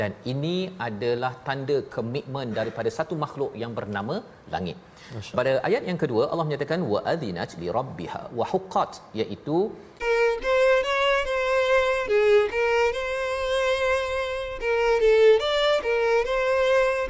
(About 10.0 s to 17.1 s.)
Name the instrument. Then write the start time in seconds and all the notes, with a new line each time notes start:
violin
10.00 A#4
10.42 C5
10.83 C#5
11.24 C5
12.07 G#4
12.51 A#4
12.92 C5
14.60 A#4
15.00 A4
15.39 D5
15.83 A#4
16.24 C5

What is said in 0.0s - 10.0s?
Dan ini adalah tanda komitmen daripada satu makhluk yang bernama langit. Masa. Pada ayat yang kedua Allah menyatakan wa adzinat li rabbiha wa huqqat iaitu